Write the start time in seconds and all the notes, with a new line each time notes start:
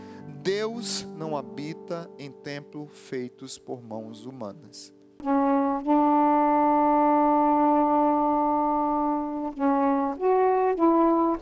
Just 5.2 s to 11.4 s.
5.20 C#4
5.81 D4
9.53 C#4
10.16 F#4
10.74 E4